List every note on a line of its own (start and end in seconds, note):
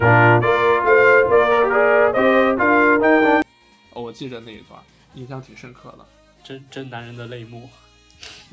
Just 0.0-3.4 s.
0.00 0.42 A#2
0.00 0.42 D4
0.00 0.42 F4
0.00 0.40 A#4
0.40 0.84 A#3
0.40 1.49 F4
0.40 0.85 A#4
0.40 0.83 D5
0.84 1.27 A3
0.84 1.29 C5
0.84 1.27 F5
1.28 2.13 A#3
1.28 1.72 A#4
1.28 1.69 D5
1.50 1.61 A#4
1.62 1.71 G4
1.69 2.14 G#4
1.69 2.12 A#4
1.69 2.12 D5
2.12 2.58 C4
2.12 2.57 G4
2.12 2.55 C5
2.12 2.56 D#5
2.57 3.00 D4
2.57 3.00 F4
2.57 3.42 A#4
2.57 3.01 F5
3.00 3.21 D#4
3.00 3.42 D#4
3.00 3.42 G5
3.22 3.42 D4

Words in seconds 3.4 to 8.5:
哦，我记着那一段，印象挺深刻的。真真男人的泪目，